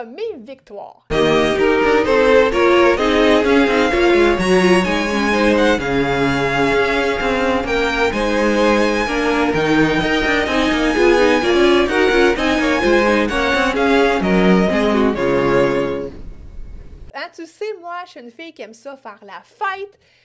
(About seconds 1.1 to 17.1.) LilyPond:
<<
  \new Staff \with { instrumentName = "violin" } { \time 4/4 \tempo 4 = 128 dis''4 ais'4 c''4 cis''4 | dis''4 f''2 ais''4 | gis''4. fis''8 f''2~ | f''2 g''4 gis''4~ |
gis''2 g''2 | gis''2. fis''4 | gis''2 fis''4 f''4 | dis''2 cis''2 | }
  \new Staff \with { instrumentName = "violin" } { \time 4/4 g'2 a'4 ais'4 | gis'2 cis''2~ | cis''4 c''4 gis'2~ | gis'2 ais'4 c''4~ |
c''4 ais'2 dis''4~ | dis''4 gis'4 d''4 ais'4 | dis''8 cis''8 c''4 cis''4 gis'4 | ais'4 gis'8 fis'8 f'2 | }
  \new Staff \with { instrumentName = "viola" } { \time 4/4 ais4 dis'2 f'4 | dis'4 cis'8 dis'8 f'4 fis'8 f'8 | dis'8 cis'8 dis'4 cis'2~ | cis'2. dis'4~ |
dis'4 d'4 dis'4 ais'4 | dis'4 f'8 dis'8 f'4 fis'8 f'8 | dis'4 f'8 dis'8 cis'2~ | cis'4 c'4 gis2 | }
  \new Staff \with { instrumentName = "cello" } { \time 4/4 dis4 dis'8 d'8 c'4 ais4 | c'4 cis'8 c'8 ais8 gis8 fis4 | gis2 cis2 | cis'4 c'4 ais4 gis4~ |
gis4 ais4 dis4 dis'8 d'8 | c'8 ais8 b4 ais16 cis'8. dis'8 cis'8 | c'8 ais8 gis4 ais8 c'8 cis'4 | fis4 gis4 cis2 | }
>>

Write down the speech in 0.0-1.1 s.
mes victoires.